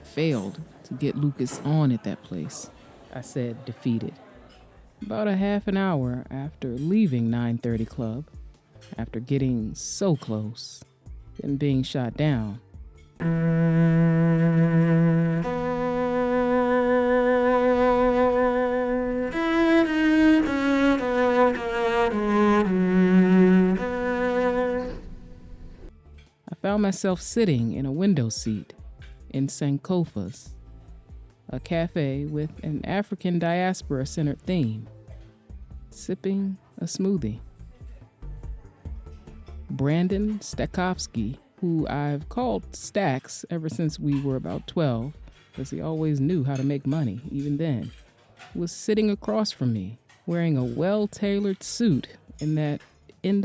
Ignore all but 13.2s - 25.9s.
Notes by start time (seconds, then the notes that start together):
13.20 E3
15.42 B3
19.32 E4
19.85 D#4
20.46 C#4
20.99 B3
21.56 A#3
22.11 G#3
22.64 F#3
23.78 B3